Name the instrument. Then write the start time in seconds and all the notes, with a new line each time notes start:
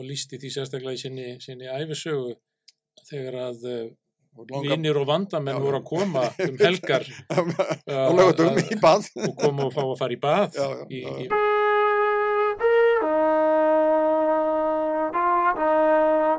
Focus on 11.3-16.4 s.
trombone
11.30 G#4
12.60 A#4
13.01 D#4
15.13 F4
15.56 D#4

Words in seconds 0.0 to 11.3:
lísti því sérstaklega í sinni, sinni æfisögu þegar að og langa vinnir og vandamenn voru að koma um helgar. Lögutum að- í bað. og koma og fá að fara í bað Já, já, í, í